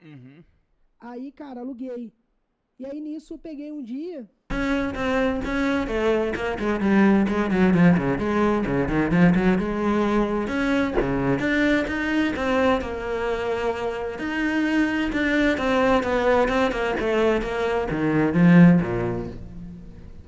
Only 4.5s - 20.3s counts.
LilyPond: \new Staff \with { instrumentName = "cello" } { \time 4/4 \tempo 4 = 130 cis'4 c'4 cis'4 a4 | ais8 gis8 g4 gis8 fis8 f8 cis8 | gis4 cis8 dis8 f8 fis8 gis4~ | gis4 cis'4 cis4 d'4 |
dis'4 c'4 ais2~ | ais4 dis'2 d'4 | c'4 b4 c'8 ais8 a4 | ais4 dis4 f4 ais,4 | }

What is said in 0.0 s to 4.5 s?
Uhum. Aí, cara, aluguei. E aí nisso eu peguei um dia,